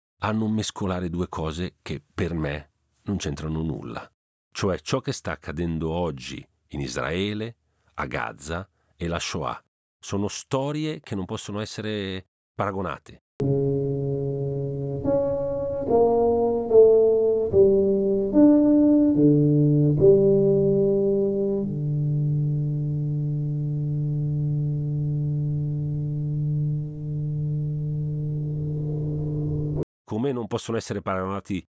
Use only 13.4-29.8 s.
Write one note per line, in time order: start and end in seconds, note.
13.40 15.04 C#3
15.04 15.86 C#4
15.88 16.69 A#3
16.69 17.51 A3
17.51 18.32 G3
18.32 19.15 D4
19.15 19.97 D3
19.99 21.62 G3
21.62 29.83 D3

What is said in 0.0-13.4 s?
a non mescolare due cose che per me non c'entrano nulla, cioè ciò che sta accadendo oggi in Israele, a Gaza e la Shoah. Sono storie che non possono essere paragonate,